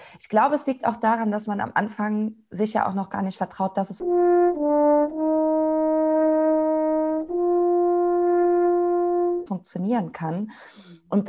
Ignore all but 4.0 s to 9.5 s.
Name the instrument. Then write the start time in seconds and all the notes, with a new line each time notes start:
horn
4.00 F4
4.54 D4
5.09 D#4
7.28 F4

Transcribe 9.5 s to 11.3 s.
funktionieren kann. Und